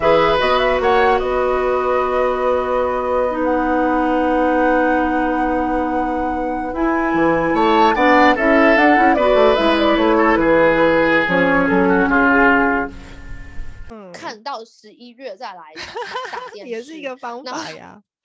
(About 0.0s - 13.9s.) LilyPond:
<<
  \new Staff \with { instrumentName = "flute" } { \time 4/4 \tempo 4 = 149 e''4 dis''8 e''8 fis''4 dis''4~ | dis''1~ | dis''8 fis''2.~ fis''8~ | fis''1~ |
fis''8. gis''2 a''4 fis''16~ | fis''8. e''4 fis''4 d''4 e''16~ | e''16 d''8 cis''4 b'2~ b'16 | cis''4 a'4 gis'2 | }
  \new Staff \with { instrumentName = "oboe" } { \time 4/4 b'2 cis''4 b'4~ | b'1~ | b'1~ | b'1~ |
b'2~ b'8. cis''4 d''16~ | d''8. a'2 b'4~ b'16~ | b'4~ b'16 a'8 gis'2~ gis'16~ | gis'4. fis'8 f'2 | }
  \new Staff \with { instrumentName = "clarinet" } { \time 4/4 gis'4 fis'2.~ | fis'1~ | fis'16 dis'2.~ dis'8.~ | dis'1~ |
dis'8. e'2. d'16~ | d'8. e'4 d'8 e'8 fis'4 e'16~ | e'1 | cis'1 | }
  \new Staff \with { instrumentName = "bassoon" } { \time 4/4 e4 b4 ais4 b4~ | b1~ | b1~ | b1~ |
b8. e'4 e4 a4 b16~ | b8. cis'4 d'8 cis'8 b8 a8 gis16~ | gis8. a4 e2~ e16 | f4 fis4 cis2 | }
>>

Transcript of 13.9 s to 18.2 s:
看到十一月再来大 电视，也是一个方法呀。